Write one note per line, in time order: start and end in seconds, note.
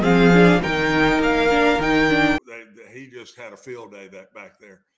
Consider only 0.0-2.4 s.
0.00 0.59 F3
0.00 0.32 C4
0.00 0.61 G#4
0.00 0.62 F5
0.33 0.61 D4
0.61 1.19 D#3
0.61 1.49 D#4
0.61 2.38 A#4
0.61 1.21 G5
1.19 1.78 A#3
1.19 1.81 F5
1.50 1.79 D4
1.78 2.37 D#3
1.78 2.09 D#4
1.78 2.38 G5
2.09 2.38 D4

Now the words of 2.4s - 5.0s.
They, they- he just had a field day that back there.